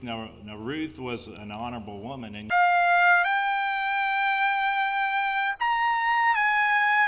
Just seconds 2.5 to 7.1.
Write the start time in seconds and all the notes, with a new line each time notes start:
2.50 F5
3.24 G5
5.59 A#5
6.35 G#5